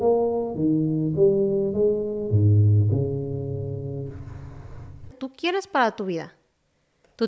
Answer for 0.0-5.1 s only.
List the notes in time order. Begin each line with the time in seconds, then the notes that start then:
0.00 A#3
0.55 D#3
1.15 G3
1.73 G#3
2.30 G#2
2.91 C#3